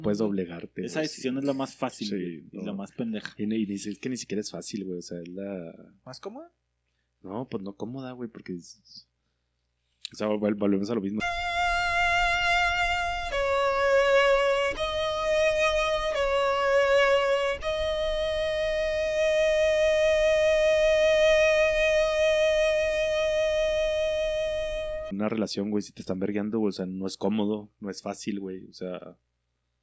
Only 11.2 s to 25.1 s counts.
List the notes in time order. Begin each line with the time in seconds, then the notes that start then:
11.20 F5
13.31 C#5
14.76 D#5
16.14 C#5
17.62 D#5